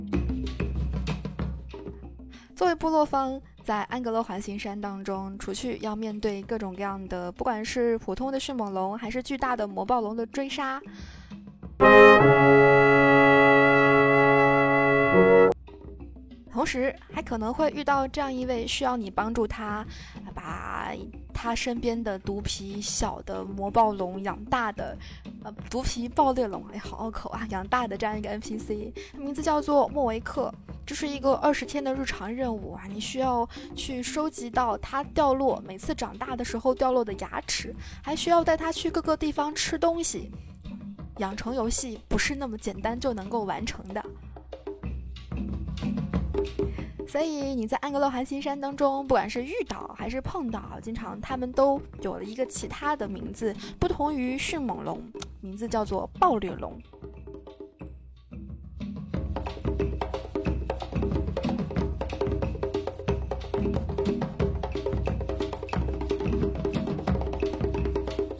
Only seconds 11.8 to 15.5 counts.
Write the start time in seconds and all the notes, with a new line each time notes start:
11.80 G#3 C4 G#4 D#5
12.19 C#3 C#4 E5
15.12 F#3 A#4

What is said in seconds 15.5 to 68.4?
同时还可能会遇到这样一位需要你帮助他，把他身边的毒皮小的魔暴龙养大的，呃，毒皮暴裂龙，哎，好拗口啊，养大的这样一个 NPC，名字叫做莫维克。这是一个二十天的日常任务啊！你需要去收集到它掉落，每次长大的时候掉落的牙齿，还需要带它去各个地方吃东西。养成游戏不是那么简单就能够完成的。所以你在安格洛寒星山当中，不管是遇到还是碰到，经常他们都有了一个其他的名字，不同于迅猛龙，名字叫做暴虐龙。